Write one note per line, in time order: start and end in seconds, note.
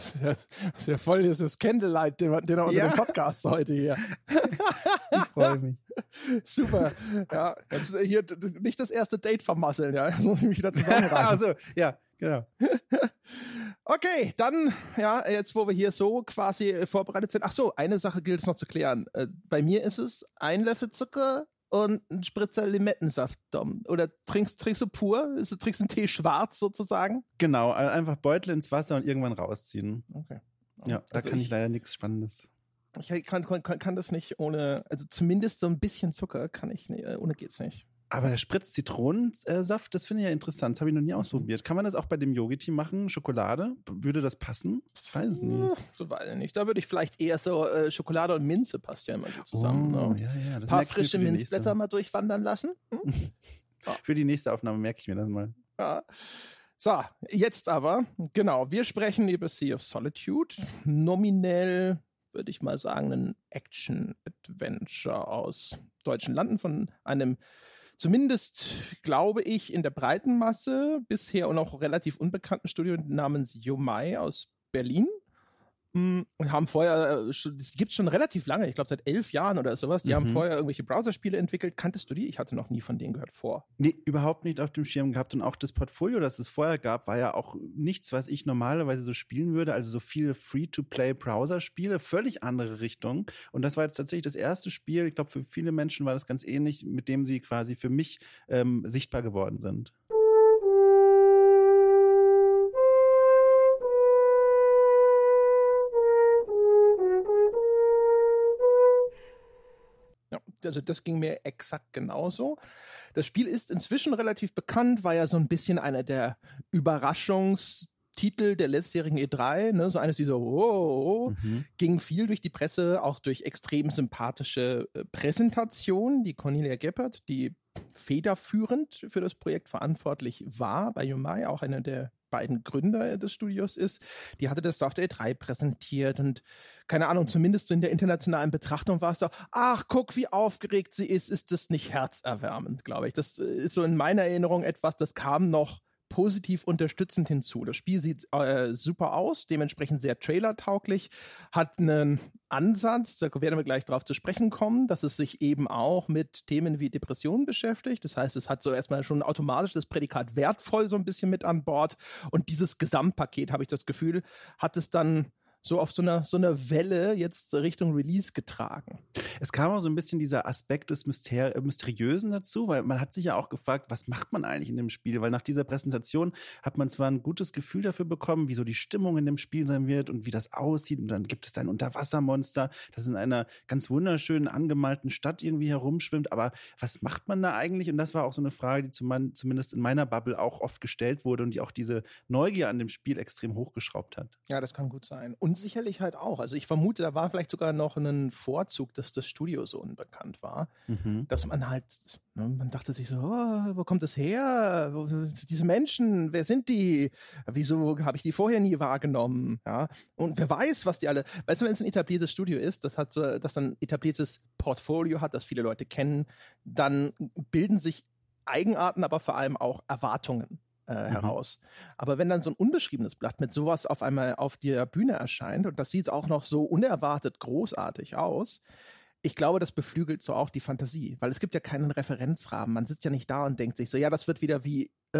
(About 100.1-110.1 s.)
100.10 100.61 A4
100.61 102.73 G4
102.73 103.79 C5
103.81 105.92 B4
105.92 106.45 A#4
106.47 106.97 G#4
106.97 107.24 F#4
107.25 107.51 G#4
107.53 108.59 A#4
108.59 109.12 B4